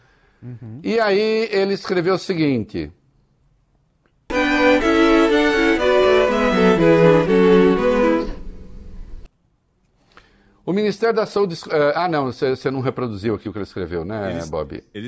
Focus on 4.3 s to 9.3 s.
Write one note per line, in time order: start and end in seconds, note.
4.30 4.80 B3
4.30 4.82 D4
4.30 4.79 B4
4.30 4.80 G5
4.80 5.29 C#4
4.80 5.30 E4
4.80 5.78 A4
4.80 5.29 E5
5.29 5.52 D4
5.29 5.55 D4
5.29 5.78 F#5
5.52 5.76 C#4
5.52 5.80 E4
5.76 6.00 B3
5.76 6.27 F#4
5.76 6.53 B4
5.76 6.28 D5
6.04 6.28 A3
6.27 6.52 G#3
6.27 6.76 B3
6.27 6.78 E5
6.52 6.77 F#3
6.52 6.80 A4
6.76 7.26 E3
6.76 7.01 E4
6.76 7.26 G#4
6.76 7.27 B4
7.02 7.27 D4
7.26 7.76 F#3
7.26 7.77 C#4
7.26 8.00 F#4
7.26 7.76 A4
7.76 8.26 G#3
7.76 8.26 B3
7.76 8.25 B4
8.01 8.26 E4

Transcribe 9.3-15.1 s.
O Ministério da Saúde. eh, ah, não, você não reproduziu aqui o que ele escreveu, né, Ele- Bob? Ele